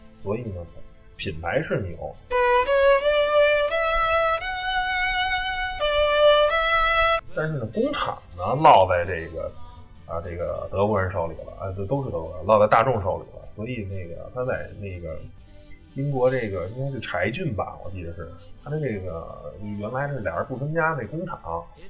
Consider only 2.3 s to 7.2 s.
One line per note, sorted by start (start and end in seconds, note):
2.30 2.65 B4
2.66 3.01 C#5
3.01 3.70 D5
3.70 4.40 E5
4.40 5.79 F#5
5.80 6.50 D5
6.50 7.19 E5